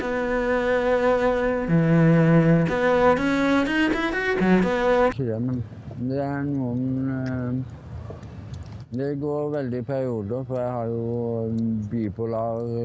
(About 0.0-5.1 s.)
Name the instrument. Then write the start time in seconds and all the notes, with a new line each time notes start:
cello
0.00 B3
1.68 E3
2.68 B3
3.17 C#4
3.66 D#4
3.93 E4
4.12 F#4
4.40 F#3
4.63 B3